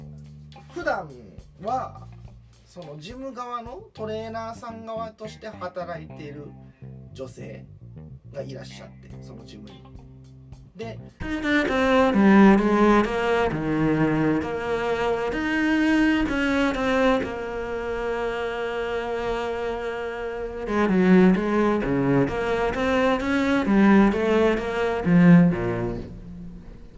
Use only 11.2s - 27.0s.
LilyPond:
\new Staff \with { instrumentName = "cello" } { \time 4/4 \tempo 4 = 130 dis'8 d'8 c'4 g4 gis4 | ais4 dis2 ais4~ | ais4 dis'2 cis'4 | c'4 ais2.~ |
ais1~ | ais8 gis8 fis4 gis4 cis4 | ais4 c'4 cis'4 g4 | a4 ais4 f4 ais,4 | }